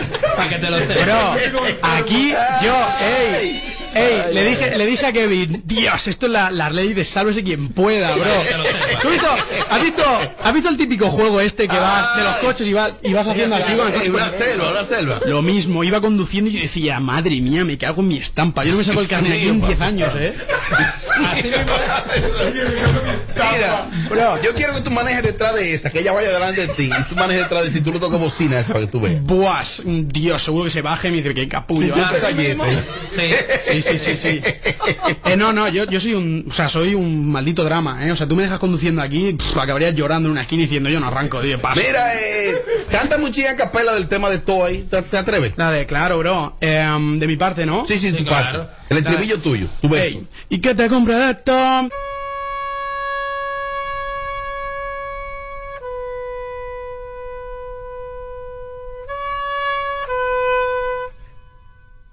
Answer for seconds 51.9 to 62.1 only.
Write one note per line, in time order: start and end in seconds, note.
51.90 55.81 C#5
55.81 59.07 B4
59.07 60.07 C#5
60.07 61.08 B4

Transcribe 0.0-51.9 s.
Para que te lo sepas. Aquí yo, ey, ey, le dije, le dije a Kevin, Dios, esto es la, la ley de sálvese quien pueda, bro. ¿Tú has visto, has visto, has visto el típico juego este que vas de los coches y vas, y vas haciendo así con el coche? Una selva, una selva. Lo mismo, iba conduciendo y yo decía, madre mía, me cago en mi estampa. Yo no me saco el carnet aquí en 10 años, eh. Así mismo. Mira, yo quiero que tú manejes detrás de esa, que ella vaya delante de ti y tú manejes detrás de ti, tú le tocas bocina esa para que tú veas. Buas, Dios, seguro que se baje y me dice que capullo. Sí, ah. Sí, sí, sí, sí. Eh, no, no, yo, yo soy un, o sea, soy un maldito drama, eh. O sea, tú me dejas conduciendo aquí, pff, acabarías llorando en una esquina diciendo yo no arranco, tío, paso. Mira, eh, canta muchísima capela del tema de Toy. ¿Te, te atreves? La de, claro, bro. Em, de mi parte, ¿no? Sí, sí, tu parte. El estribillo tuyo, tu beso. Ey, y que te compre de esto.